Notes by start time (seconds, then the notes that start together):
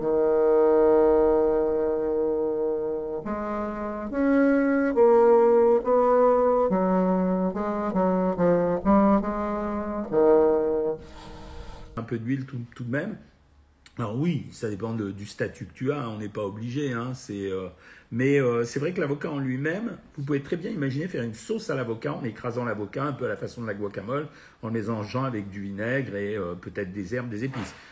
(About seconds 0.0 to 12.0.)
0.00 D#3
3.25 G#3
4.10 C#4
4.94 A#3
5.84 B3
6.69 F#3
7.53 G#3
7.93 F#3
8.36 F3
8.84 G3
9.21 G#3
10.11 D#3